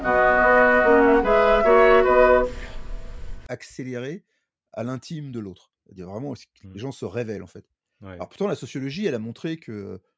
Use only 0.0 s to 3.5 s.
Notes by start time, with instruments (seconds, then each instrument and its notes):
0.00 bassoon B2, clarinet B3, oboe F#4, flute D#5
0.41 bassoon B3
0.83 bassoon A#3, clarinet C#4
1.05 flute E5
1.13 flute F#5
1.22 bassoon G#3, clarinet G#4, oboe B4, flute E5
1.64 bassoon A#3, clarinet F#4, oboe C#5
2.03 bassoon B3, oboe B4, flute D#5